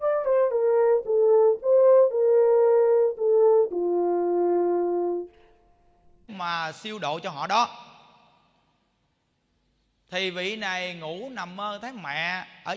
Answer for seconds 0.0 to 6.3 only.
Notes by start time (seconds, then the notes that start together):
0.00 D5
0.25 C5
0.50 A#4
1.05 A4
1.62 C5
2.11 A#4
3.17 A4
3.71 F4